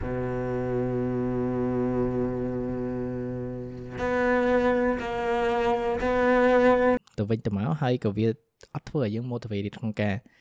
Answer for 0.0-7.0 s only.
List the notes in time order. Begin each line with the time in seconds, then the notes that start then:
0.01 B2
3.98 B3
5.00 A#3
6.00 B3